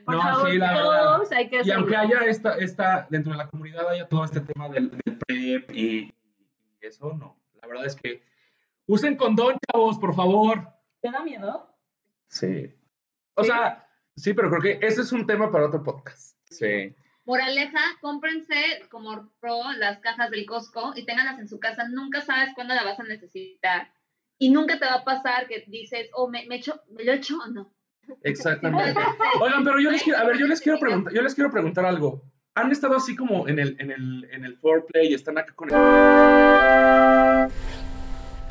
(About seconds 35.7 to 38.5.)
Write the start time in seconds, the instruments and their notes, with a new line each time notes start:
35.70 bassoon B3, clarinet D4, oboe G4, flute D5
36.58 clarinet C4, bassoon C4, flute E5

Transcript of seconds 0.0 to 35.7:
Por No, favor, sí, la verdad. todos hay que Y hacerlo. aunque haya esta, esta, dentro de la comunidad haya todo este tema del, del PrEP y, y eso, no. La verdad es que usen condón, chavos, por favor. ¿Te da miedo? Sí. O ¿Sí? sea, sí, pero creo que ese es un tema para otro podcast. Sí. Moraleja, cómprense como pro las cajas del Costco y ténganlas en su casa. Nunca sabes cuándo la vas a necesitar. Y nunca te va a pasar que dices, oh, me, me, echo, ¿me lo echo o no? Exactamente. Oigan, pero yo les quiero, a ver, yo les quiero preguntar, yo les quiero preguntar algo. ¿Han estado así como en el, en el, en el foreplay y están acá con